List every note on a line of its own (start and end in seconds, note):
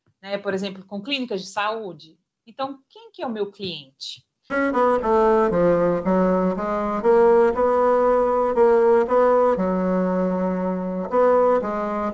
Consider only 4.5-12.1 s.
4.50 4.73 C#4
4.73 4.98 B3
5.02 5.50 A3
5.50 6.01 F3
6.04 6.55 F#3
6.56 7.02 G#3
7.02 7.53 A#3
7.54 8.54 B3
8.54 9.05 A#3
9.07 9.56 B3
9.56 11.09 F#3
11.10 11.60 B3
11.61 12.12 G#3